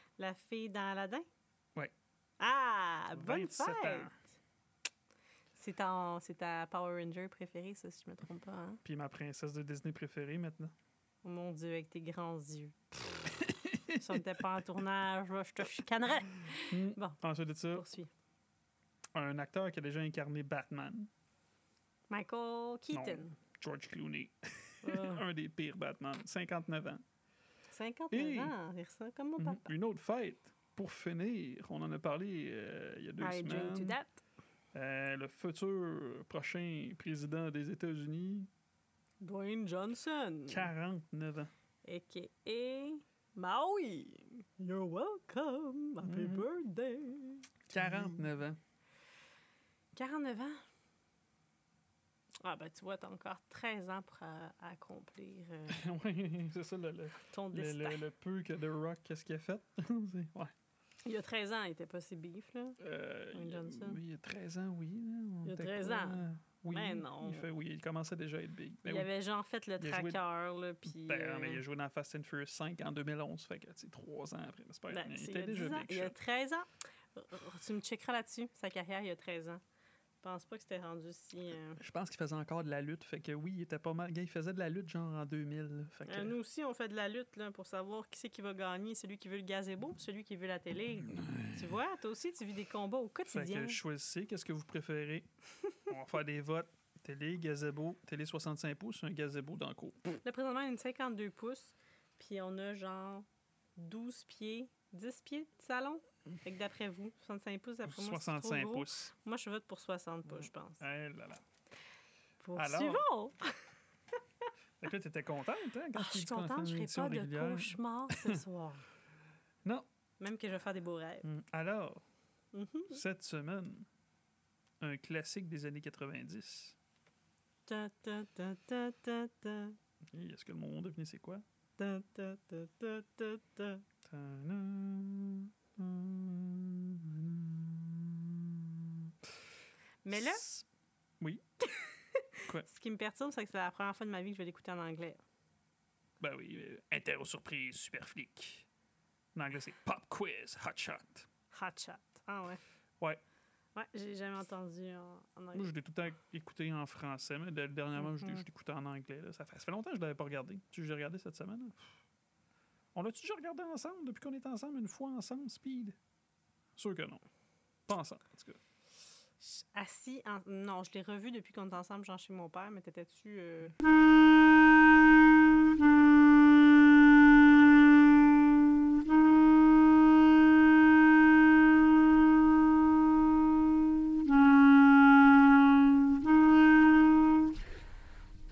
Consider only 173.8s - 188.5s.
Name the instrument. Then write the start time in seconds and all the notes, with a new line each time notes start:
clarinet
173.80 D#4
175.77 D4
179.05 D#4
184.25 C#4
186.22 D#4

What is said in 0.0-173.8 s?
la fille dans Aladdin? Ouais. Ah, bonne 27 fête! ans. C'est ta Power Ranger préférée, ça, si je me trompe pas. Hein? Puis ma princesse de Disney préférée maintenant. Oh mon Dieu, avec tes grands yeux. si on n'était pas en tournage, je te chicanerais. Mm. Bon. Ensuite de ça, Poursuis. un acteur qui a déjà incarné Batman, Michael Keaton. George Clooney. Ah, un des pires Batman, 59 ans. 59 Et- ans, ça, comme mon Mhm. papa. Une autre fête, pour finir, on en a parlé euh, il y a deux I drink to semaines. that. Euh, le futur prochain président des États-Unis, Dwayne Johnson. 49 ans. A.K.A. Maui. You're welcome. Happy Mhm. birthday. 49 ans. 49 ans? Ah, ben, tu vois, t'as encore 13 ans pour euh, accomplir euh, oui, c'est ça le, le, ton le, destin. le- le peu que The Rock, qu'est-ce qu'il a fait? Ouais. Il y a 13 ans, il était pas si bif, là. Euh, il, Johnson. oui, il y a 13 ans, oui. là, Il y a était 13 quoi? ans. Oui, Ben non. Il, fait, oui, il commençait déjà à être big. Ben il oui. avait genre fait le joué- tracker, là, puis... Ben, euh, mais il a joué dans Fast and Furious 5 en 2011, fait que c'est trois ans après. mais c'est pas ben, il était il déjà 10 ans. big. Il y a shot. 13 ans. Tu me checkeras là-dessus, sa carrière, il y a 13 ans. Je pense pas que c'était rendu si... euh, Je pense qu'il faisait encore de la lutte, fait que oui, il était pas mal. Il faisait de la lutte genre en 2000. là, fait que... Euh, nous aussi, on fait de la lutte là, pour savoir qui c'est qui va gagner. Celui qui veut le gazebo, celui qui veut la télé. Tu vois, toi aussi, tu vis des combats au Fait quotidien. que choisissez qu'est-ce que vous préférez. On va faire des votes. Télé, gazebo, télé 65 pouces, un gazebo dans le cours. Là, présentement, on a une 52 pouces, puis on a genre 12 pieds, 10 pieds de salon. Fait que d'après vous, 65 pouces, d'après moi, c'est trop 65 gros. pouces. Moi, je vote pour 60 pouces, je pense. Eh là là. Poursuivons! Fait que là, t'étais contente, hein, quand Ah, tu je suis contente, je ferai édition pas de régulière? cauchemar ce soir. Non. Même que je vais faire des beaux rêves. Hum, Alors, Mhm. cette semaine, un classique des années 90. Ta, ta, ta, ta, ta, ta. Hey, Est-ce que le monde devinez c'est quoi? Ta, ta, ta, ta, ta, ta. Mais là, Oui. ce qui me perturbe, c'est que c'est la première fois de ma vie que je vais l'écouter en anglais. Ben oui, euh, Interro surprise, super flic. En anglais, c'est Pop Quiz, Hot Shot. Hot Shot. Ah ouais. Ouais. Ouais, j'ai jamais entendu en, en Moi, anglais. je l'ai tout le temps écouté en français, mais de- dernièrement, je l'ai- Mhm. je l'écoutais en anglais. là. Ça, fait, ça fait longtemps que je l'avais pas regardé. Tu j'ai regardé cette semaine? là. On l'a-tu déjà regardé ensemble depuis qu'on est ensemble, une fois ensemble, Speed? Sûr que non. Pas ensemble, en tout cas. Assis en... Non, je l'ai revu depuis qu'on est ensemble, genre chez mon père, mais t'étais-tu euh,